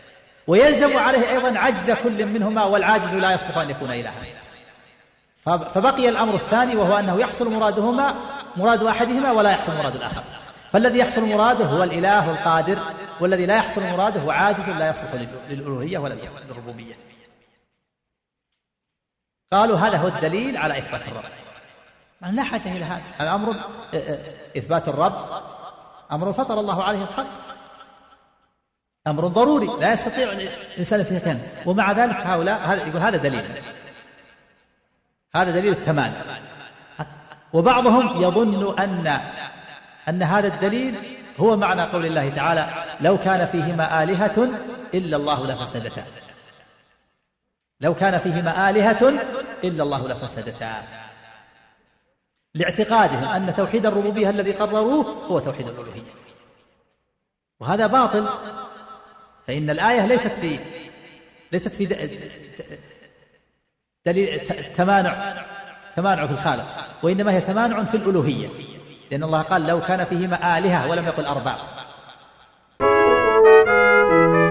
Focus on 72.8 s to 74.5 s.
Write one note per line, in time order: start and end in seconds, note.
72.80 73.00 C#4
72.80 73.44 E4
72.80 73.22 G#4
72.80 73.43 C#5
73.06 73.23 B3
73.23 73.65 A3
73.23 73.65 A4
73.43 73.67 F#4
73.43 73.64 D#5
73.65 74.08 G#3
73.65 74.51 G#4
73.65 74.51 B4
73.65 74.08 F5
74.08 74.51 E3
74.08 74.30 E5
74.32 74.51 D5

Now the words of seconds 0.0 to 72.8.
ويلزم عليه أيضا عجز كل منهما والعاجز لا يصلح أن يكون إلها. فبقي الأمر الثاني وهو أنه يحصل مرادهما مراد أحدهما ولا يحصل مراد الآخر. فالذي يحصل مراده هو الإله القادر والذي لا يحصل مراده هو عاجز لا يصلح للألوهية ولا للربوبية. قالوا هذا هو الدليل على إثبات الرب. لا حاجة إلى هذا. الأمر إثبات الرب أمر فطر الله عليه الخلق. أمر ضروري لا يستطيع الإنسان كان. ومع ذلك هؤلاء هذا يقول هذا دليل. هذا دليل التمام وبعضهم يظن أن أن هذا الدليل هو معنى قول الله تعالى لو كان فيهما آلهة إلا الله لفسدتا. لو كان فيهما آلهة إلا الله لفسدتا. لاعتقادهم أن توحيد الربوبية الذي قرروه هو توحيد الألوهية وهذا باطل. فإن الآية ليست في ليست في دليل تمانع تمانع في الخالق وإنما هي تمانع في الألوهية لأن الله قال لو كان فيهما آلهة ولم يقل أرباب